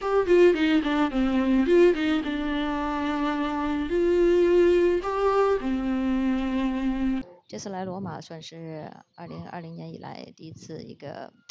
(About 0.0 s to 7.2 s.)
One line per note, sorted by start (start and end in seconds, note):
0.01 0.26 G4
0.26 0.54 F4
0.54 0.81 D#4
0.83 1.10 D4
1.11 1.66 C4
1.66 1.94 F4
1.94 2.21 D#4
2.24 3.89 D4
3.89 5.01 F4
5.03 5.58 G4
5.60 7.21 C4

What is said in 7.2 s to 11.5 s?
这次来罗马算是二零二零年以来第一次一个